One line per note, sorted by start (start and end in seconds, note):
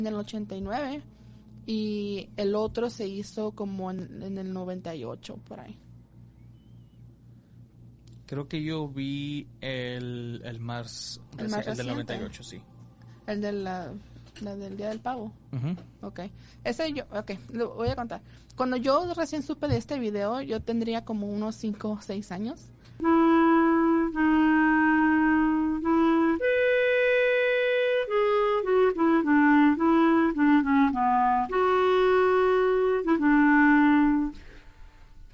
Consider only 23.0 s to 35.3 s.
23.00 24.11 E4
24.11 25.81 D#4
25.81 26.37 E4
26.39 28.07 B4
28.07 28.63 G#4
28.63 28.91 F#4
28.95 29.23 E4
29.23 29.76 D4
29.76 30.33 E4
30.34 30.62 D4
30.62 30.90 C#4
30.91 31.48 B3
31.49 33.03 F#4
33.03 33.18 E4
33.18 34.31 D4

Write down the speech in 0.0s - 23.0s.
el 89 y el otro se hizo como en, en el 98 por ahí. creo que yo vi el, el más, El más el del reciente. 98, sí. El de la, la del Día del Pavo. Ok. Ese yo, ok, lo voy a contar. Cuando yo recién supe de este video, yo tendría como unos 5 o 6 años.